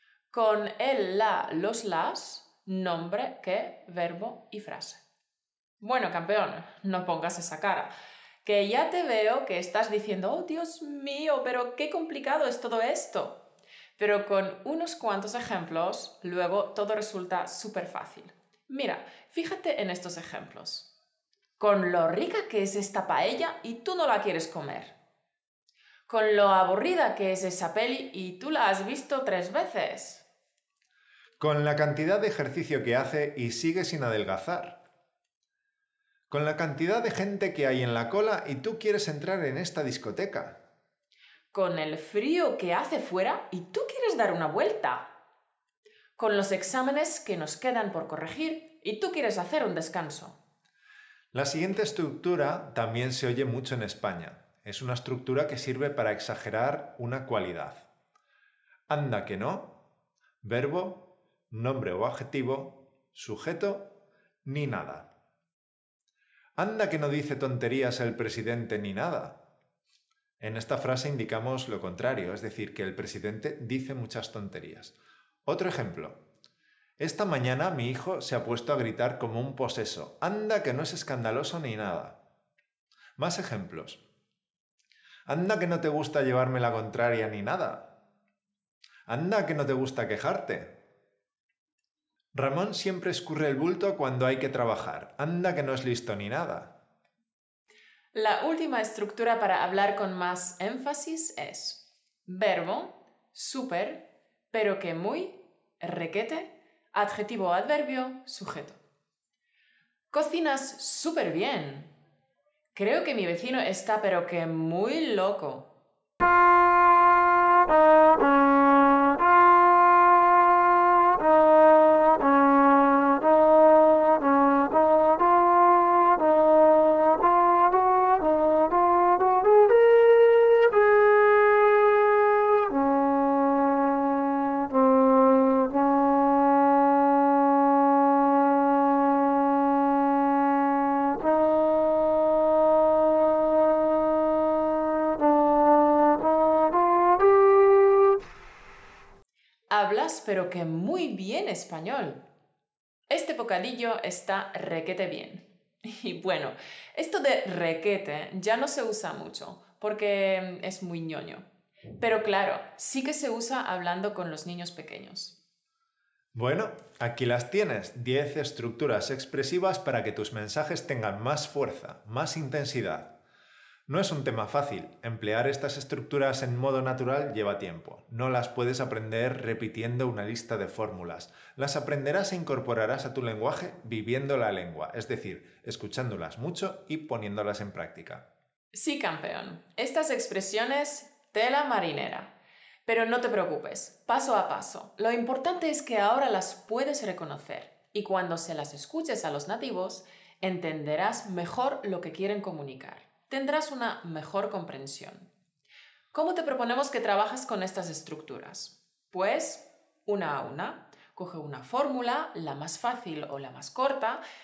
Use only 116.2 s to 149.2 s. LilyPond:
\new Staff \with { instrumentName = "trombone" } { \time 4/4 \tempo 4 = 60 f'4. dis'8 cis'4 f'4~ | f'4 dis'4 cis'4 dis'4 | cis'8 dis'8 f'4 dis'4 f'8 fis'8 | dis'8 f'8 fis'16 gis'16 ais'4 gis'4.~ |
gis'8 cis'2 c'4 cis'8~ | cis'1~ | cis'4 dis'2.~ | dis'4 d'4 dis'8 f'8 g'4 | }